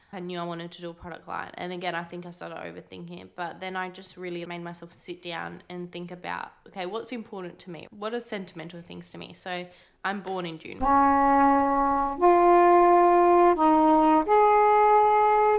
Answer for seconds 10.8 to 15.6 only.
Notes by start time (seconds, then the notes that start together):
10.80 C#4
12.18 F4
13.55 D#4
14.26 G#4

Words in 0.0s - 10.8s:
I knew i wanted to do a product line. And again i think i started overthinking it but then i just really made myself sit down and think about okay what's important to me? What are sentimental things to me? So i'm born in june.